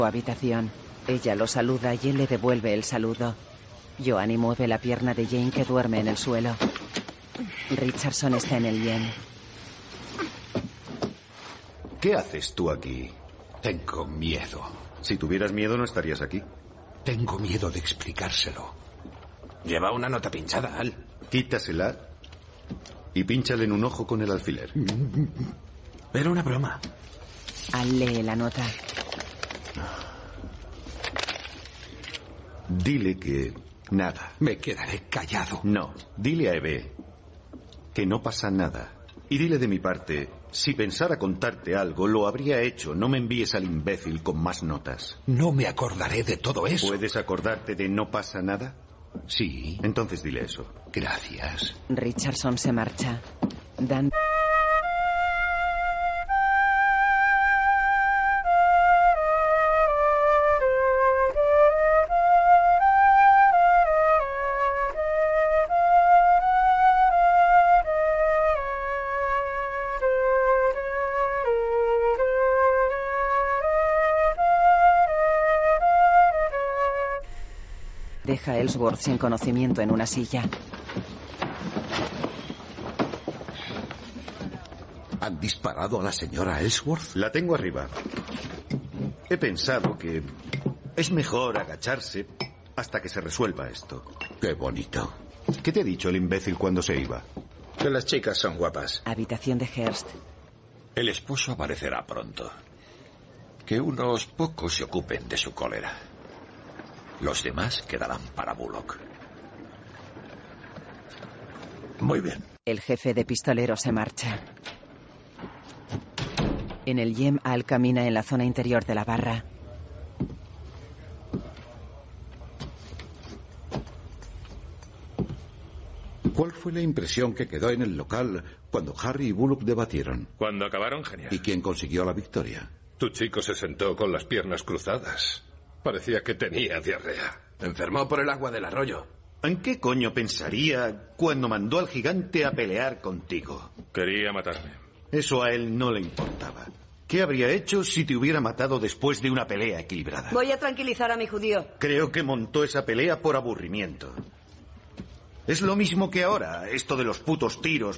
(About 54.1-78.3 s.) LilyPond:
\new Staff \with { instrumentName = "flute" } { \time 4/4 \tempo 4 = 83 dis''4 f''2 g''4~ | g''2 f''4 dis''4 | d''4 c''4 d''8 dis''8 f''4 | g''4 f''8 dis''8 cis''4 dis''4 |
f''4 fis''4 f''4 dis''4 | cis''2 c''4 cis''4 | ais'4 c''4 cis''4 dis''4 | f''4 dis''4 f''8. dis''16 cis''4 | }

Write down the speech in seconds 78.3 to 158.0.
deja a Ellsworth sin conocimiento en una silla. ¿Han disparado a la señora Ellsworth? La tengo arriba. He pensado que es mejor agacharse hasta que se resuelva esto. Qué bonito. ¿Qué te ha dicho el imbécil cuando se iba? Que las chicas son guapas. Habitación de Hearst. El esposo aparecerá pronto. Que unos pocos se ocupen de su cólera. Los demás quedarán para Bullock. Muy bien. El jefe de pistoleros se marcha. En el Yem, Al camina en la zona interior de la barra. ¿Cuál fue la impresión que quedó en el local cuando Harry y Bullock debatieron? Cuando acabaron, genial. ¿Y quién consiguió la victoria? Tu chico se sentó con las piernas cruzadas. Parecía que tenía diarrea. Enfermó por el agua del arroyo. ¿En qué coño pensaría cuando mandó al gigante a pelear contigo? Quería matarme. Eso a él no le importaba. ¿Qué habría hecho si te hubiera matado después de una pelea equilibrada? Voy a tranquilizar a mi judío. Creo que montó esa pelea por aburrimiento. Es lo mismo que ahora, esto de los putos tiros